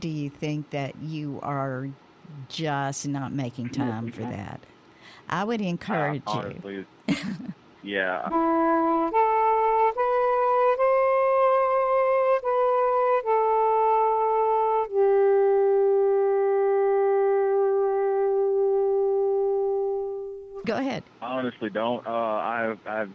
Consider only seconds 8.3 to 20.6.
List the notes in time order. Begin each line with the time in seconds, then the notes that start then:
8.30 E4
9.11 A4
9.95 B4
10.77 C5
12.41 B4
13.22 A4
14.87 G4